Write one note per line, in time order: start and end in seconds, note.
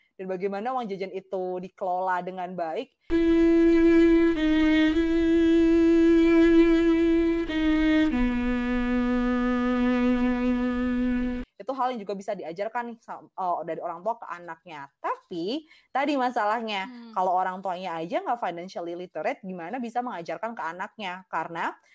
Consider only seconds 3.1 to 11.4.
3.10 4.35 E4
4.35 4.94 D#4
4.94 7.46 E4
7.48 8.11 D#4
8.11 11.42 B3